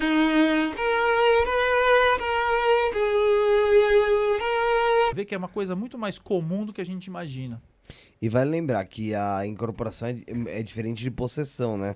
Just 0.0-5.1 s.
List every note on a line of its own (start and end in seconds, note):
0.00 0.73 D#4
0.76 1.45 A#4
1.45 2.18 B4
2.18 2.91 A#4
2.93 4.39 G#4
4.39 5.13 A#4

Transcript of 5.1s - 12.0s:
ver que é uma coisa muito mais comum do que a gente imagina. E vale lembrar que a incorporação é, é diferente de possessão, né?